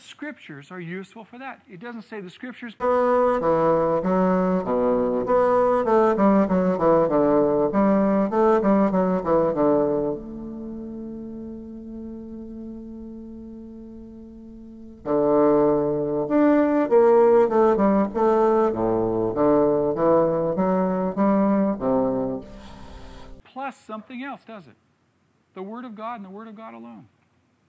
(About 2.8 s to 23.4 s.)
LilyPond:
\new Staff \with { instrumentName = "bassoon" } { \time 4/4 \tempo 4 = 98 b4 e4 fis4 b,4 | b4 a8 g8 fis8 e8 d4 | g4 a8 g8 fis8 e8 d4 | a1~ |
a1 | d2 d'4 ais4 | a8 g8 a4 a,4 d4 | e4 fis4 g4 c4 | }